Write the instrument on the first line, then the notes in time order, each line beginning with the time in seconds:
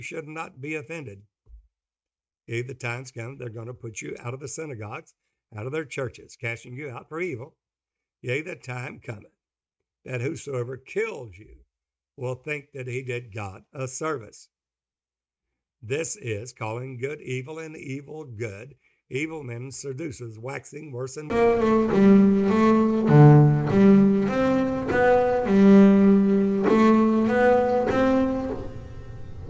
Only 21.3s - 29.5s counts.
double bass
21.30 A#3
21.60 A3
21.92 G3
22.49 A3
23.08 D3
23.70 G3
24.28 C4
24.91 B3
25.45 G3
26.69 A3
27.28 B3
27.90 C4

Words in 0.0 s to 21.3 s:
should not be offended. Yea, the times come, they're going to put you out of the synagogues, out of their churches, casting you out for evil. Yea, the time cometh that whosoever kills you will think that he did God a service. This is calling good evil and evil good, evil men seduces, waxing worse and